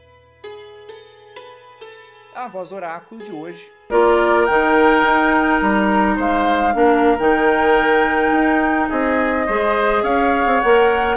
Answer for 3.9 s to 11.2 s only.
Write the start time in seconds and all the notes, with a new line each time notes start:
3.90 A#3 F4 A#4 D5
4.45 D#3 D#4 G5
5.03 D#4
5.61 G3 A#5
6.16 G#3 C5 F5
6.73 A#3 D4 A#4
7.19 D#3 D#4 G5
8.31 D#4
8.89 C4 G#4 D#5
9.46 G#3 G#4 C5
10.02 C#4 C#5 F5
10.46 C4
10.60 A#3 A#4 F#5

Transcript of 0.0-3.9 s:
A voz do oráculo de hoje,